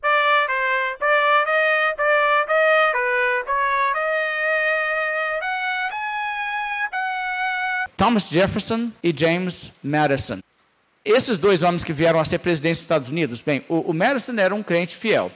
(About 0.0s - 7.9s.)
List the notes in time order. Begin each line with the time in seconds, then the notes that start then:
0.02 D5
0.48 C5
1.00 D5
1.45 D#5
1.98 D5
2.47 D#5
2.93 B4
3.46 C#5
3.93 D#5
5.41 F#5
5.90 G#5
6.92 F#5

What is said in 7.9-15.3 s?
Thomas Jefferson e James Madison. Esses dois homens que vieram a ser presidentes dos Estados Unidos, bem, o, o Madison era um crente fiel.